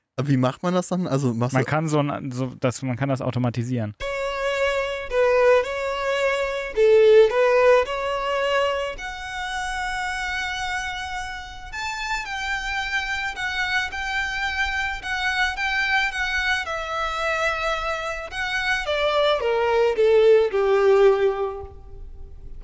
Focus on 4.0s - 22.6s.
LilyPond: \new Staff \with { instrumentName = "violin" } { \time 4/4 \tempo 4 = 109 cis''2 b'4 cis''4~ | cis''4 a'4 b'4 cis''4~ | cis''4 fis''2.~ | fis''2 a''4 g''4~ |
g''4 fis''4 g''2 | fis''4 g''4 fis''4 e''4~ | e''2 fis''4 d''4 | ais'4 a'4 g'2 | }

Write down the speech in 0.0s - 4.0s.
Aber Wie macht man das dann? Also Man kann so, ein, so das, man kann das automatisieren.